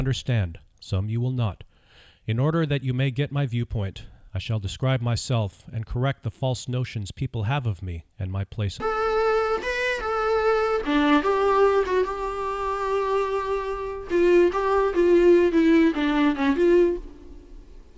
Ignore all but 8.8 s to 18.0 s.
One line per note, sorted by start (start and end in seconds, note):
8.80 9.62 A4
9.62 10.00 B4
10.00 10.81 A4
10.85 11.22 D4
11.22 11.84 G4
11.86 12.04 F#4
12.04 14.08 G4
14.10 14.51 F4
14.52 14.93 G4
14.94 15.52 F4
15.52 15.92 E4
15.94 16.35 D4
16.35 16.56 C#4
16.56 16.96 F4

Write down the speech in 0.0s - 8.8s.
understand, some you will not. In order that you may get my viewpoint, I shall describe myself and correct the false notions people have of me and my place